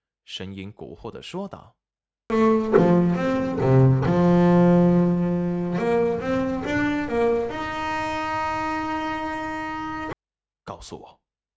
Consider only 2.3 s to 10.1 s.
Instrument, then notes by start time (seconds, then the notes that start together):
double bass
2.30 A3
2.77 F3
3.15 C4
3.60 C3
4.05 F3
5.78 A#3
6.20 C4
6.64 D4
7.08 A#3
7.49 D#4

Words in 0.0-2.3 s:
声音蛊惑的说道